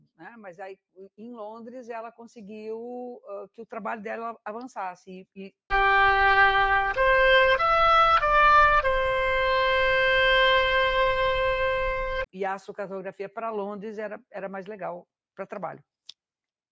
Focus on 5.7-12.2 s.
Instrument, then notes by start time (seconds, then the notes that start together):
oboe
5.70 G4
6.96 C5
7.58 E5
8.21 D5
8.82 C5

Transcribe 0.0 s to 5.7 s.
né? Mas aí em Londres ela conseguiu uh, que o trabalho dela avançasse e, e,